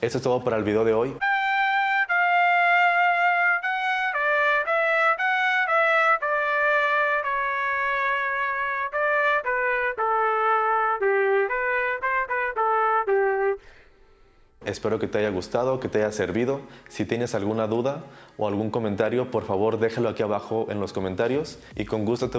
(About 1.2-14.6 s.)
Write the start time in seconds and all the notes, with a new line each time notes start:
1.20 G5
2.08 F5
3.62 F#5
4.13 D5
4.65 E5
5.18 F#5
5.67 E5
6.21 D5
7.23 C#5
8.92 D5
9.44 B4
9.97 A4
11.00 G4
11.48 B4
12.02 C5
12.28 B4
12.56 A4
13.07 G4